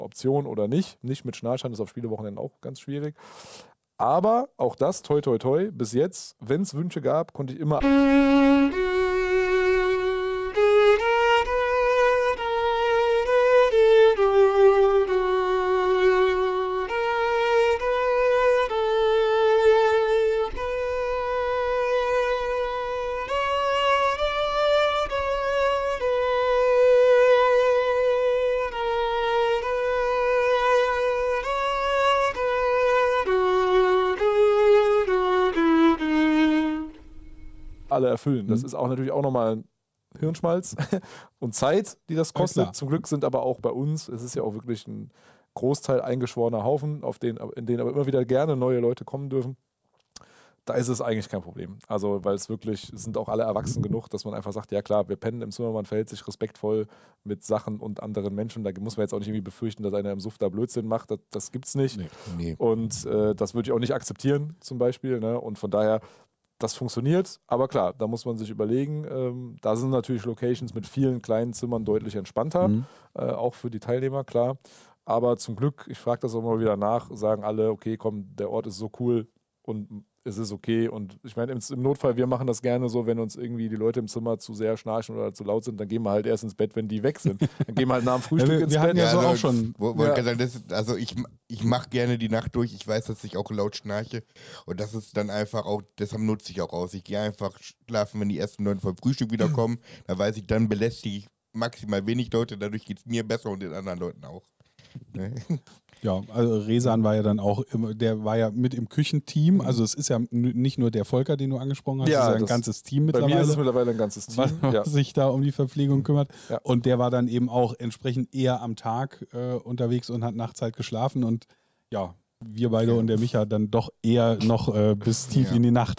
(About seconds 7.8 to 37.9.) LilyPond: \new Staff \with { instrumentName = "violin" } { \time 4/4 \tempo 4 = 66 cis'4 fis'2 gis'8 ais'8 | b'4 ais'4 b'8 a'8 g'4 | fis'2 ais'4 b'4 | a'2 b'2~ |
b'4 cis''4 d''4 cis''4 | b'2. ais'4 | b'2 cis''4 b'4 | fis'4 gis'4 fis'8 e'8 dis'4 | }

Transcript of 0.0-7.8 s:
Option oder nicht? Nicht mit Schnarchern ist auf Spielewochenenden auch ganz schwierig. Aber auch das, toi toi toi, bis jetzt, wenn es Wünsche gab, konnte ich immer